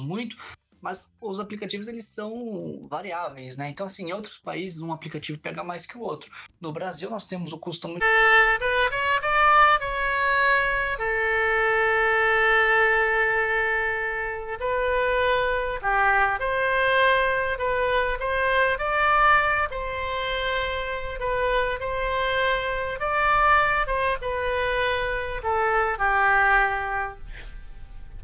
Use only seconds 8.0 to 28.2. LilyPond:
\new Staff \with { instrumentName = "oboe" } { \time 4/4 \tempo 4 = 100 a'4 b'8 cis''8 d''4 cis''4~ | cis''4 a'2.~ | a'2. b'4~ | b'4 g'4 c''2 |
b'4 c''4 d''4. c''8~ | c''2 b'4 c''4~ | c''4 d''4. c''8 b'4~ | b'4 a'4 g'2 | }